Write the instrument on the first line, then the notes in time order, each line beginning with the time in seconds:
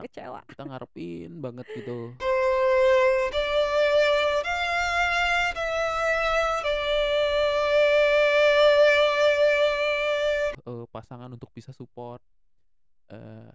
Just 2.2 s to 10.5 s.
violin
2.20 C5
3.32 D5
4.43 F5
5.54 E5
6.63 D5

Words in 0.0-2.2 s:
kecewa. Kita ngarepin banget gitu